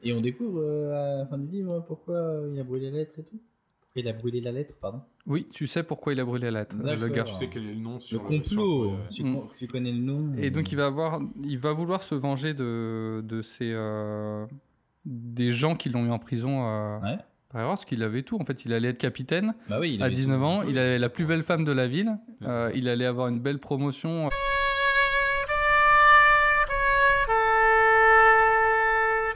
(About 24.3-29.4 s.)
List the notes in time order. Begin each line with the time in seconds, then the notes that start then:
24.30 C#5
25.48 D5
26.68 C#5
27.27 A4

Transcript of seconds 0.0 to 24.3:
Et on découvre euh, à la fin du livre pourquoi euh, il a brûlé la lettre et tout? Pourquoi il a brûlé la lettre, pardon. Oui, tu sais pourquoi il a brûlé la lettre, le gars. Tu sais quel est le nom Le sur complot. le tu, Mm. con- tu connais le nom. Et donc il va avoir, il va vouloir se venger de de ces euh, des gens qui l'ont mis en prison. Euh, Ouais. Parce qu'il avait tout. En fait, il allait être capitaine Bah oui, il à avait 19 tout. ans. Il avait la plus belle femme de la ville. Euh, il allait avoir une belle promotion.